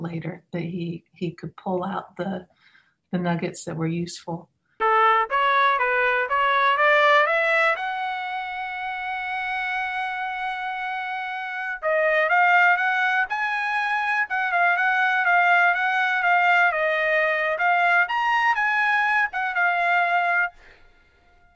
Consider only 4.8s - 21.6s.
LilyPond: \new Staff \with { instrumentName = "trumpet" } { \time 4/4 \tempo 4 = 122 a'4 cis''4 b'4 cis''4 | d''4 e''4 fis''2~ | fis''1~ | fis''2~ fis''16 dis''4 f''8.~ |
f''16 fis''4 gis''2 fis''8 f''16~ | f''16 fis''4 f''4 fis''4 f''8.~ | f''16 dis''4.~ dis''16 f''4 ais''4 | gis''4. fis''8 f''2 | }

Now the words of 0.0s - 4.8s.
later that he he could pull out the the nuggets that were useful.